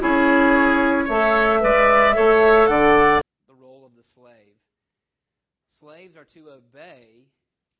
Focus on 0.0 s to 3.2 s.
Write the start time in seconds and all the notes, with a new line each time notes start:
0.00 C#4 E4 G#4 C#5
1.05 A3 A4 C#5 E5
1.60 G#3 B4 D5
2.13 A3 A4 C#5
2.67 D3 D5 F#5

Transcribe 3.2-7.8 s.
the role of the slave slaves are to obey